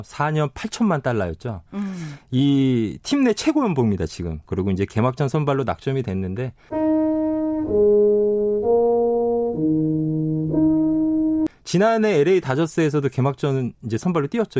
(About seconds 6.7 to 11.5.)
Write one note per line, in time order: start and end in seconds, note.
6.71 7.66 D#4
7.67 8.62 G#3
8.62 9.54 A#3
9.54 10.49 D#3
10.52 11.47 D#4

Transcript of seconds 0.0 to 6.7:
4년 8천만 달러였죠. 음. 이팀 내 최고 연봉입니다, 지금. 그리고 이제 개막전 선발로 낙점이 됐는데